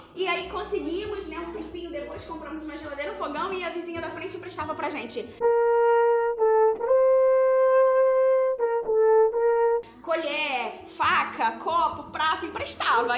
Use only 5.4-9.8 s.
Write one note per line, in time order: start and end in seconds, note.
5.40 6.38 A#4
6.38 6.75 A4
6.79 6.87 A#4
6.87 8.59 C5
8.59 8.83 A#4
8.85 9.33 A4
9.33 9.82 A#4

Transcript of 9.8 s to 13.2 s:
colher, faca, copo, prato, emprestava.